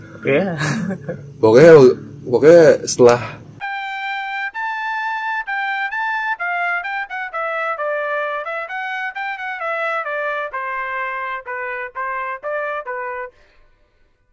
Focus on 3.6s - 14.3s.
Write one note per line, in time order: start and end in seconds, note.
3.60 4.52 G5
4.53 5.46 A5
5.46 5.91 G5
5.91 6.37 A5
6.38 6.83 F5
6.83 7.06 G5
7.09 7.32 F#5
7.32 7.77 E5
7.77 8.44 D5
8.44 8.67 E5
8.68 9.14 F#5
9.14 9.38 G5
9.38 9.59 F#5
9.59 10.04 E5
10.04 10.50 D5
10.52 11.44 C5
11.45 11.92 B4
11.95 12.41 C5
12.43 12.85 D5
12.85 13.31 B4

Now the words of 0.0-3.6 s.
Iya. Pokoknya, pokoknya setelah